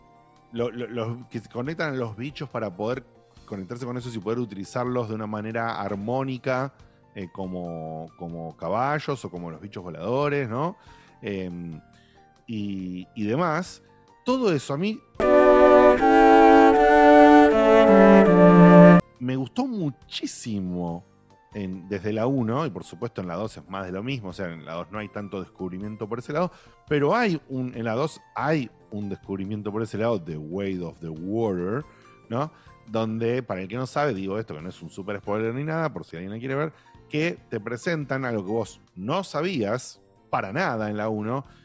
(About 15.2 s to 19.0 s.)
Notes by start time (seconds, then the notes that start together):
15.20 B3 D4 F#4 D5
15.98 C#4 E4 A4 G5
16.71 D4 F#5
17.49 A3 C#4 E5
17.87 G3
18.24 F3 D4 D5